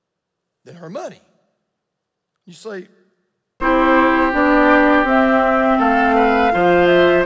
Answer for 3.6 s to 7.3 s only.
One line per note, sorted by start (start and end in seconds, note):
3.60 4.33 C4
3.60 4.32 E4
3.60 5.78 G4
3.60 4.32 C5
4.32 5.04 B3
4.32 5.05 D4
4.32 5.06 D5
5.04 5.77 C4
5.04 6.51 C4
5.04 5.79 E5
5.78 6.52 A3
5.78 6.15 A4
5.78 6.87 F5
6.15 6.51 B4
6.52 7.26 F3
6.52 7.25 F4
6.52 7.26 C5
6.87 7.23 E5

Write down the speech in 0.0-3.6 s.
than her money. You say,